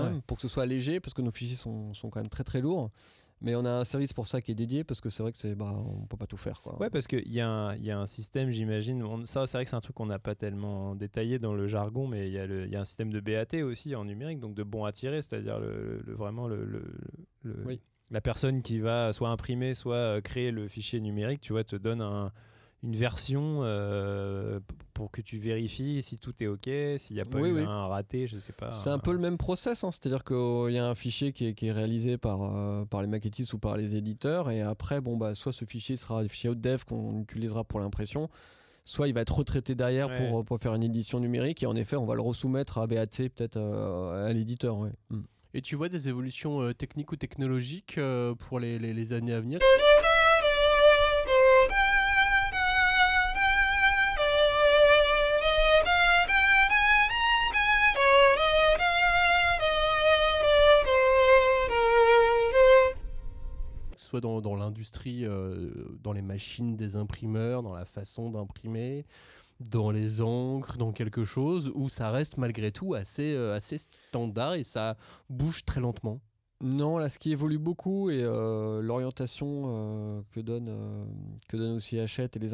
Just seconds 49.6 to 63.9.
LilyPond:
\new Staff \with { instrumentName = "violin" } { \time 4/4 \tempo 4 = 144 c''8 d''8 e''4 d''2 | c''4 g''2 fis''4~ | fis''4 g''2 d''4~ | d''2 dis''4 f''4 |
g''4 gis''4 ais''4 gis''4 | cis''4 dis''4 f''2 | dis''2 d''4 c''4~ | c''4 ais'2 c''4 | }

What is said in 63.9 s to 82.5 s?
que ce soit dans, l'industrie, euh, dans les machines des imprimeurs, dans la façon d'imprimer, dans les encres, dans quelque chose où ça reste malgré tout assez, assez standard et ça bouge très lentement? Non, là, ce qui évolue beaucoup et l'orientation que, donne, que aussi Hachette et les